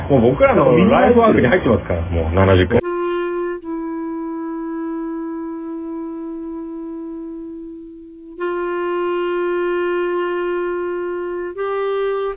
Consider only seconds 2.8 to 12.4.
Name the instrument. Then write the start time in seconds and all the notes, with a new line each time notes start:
clarinet
2.80 F4
3.60 E4
8.37 F4
11.55 G4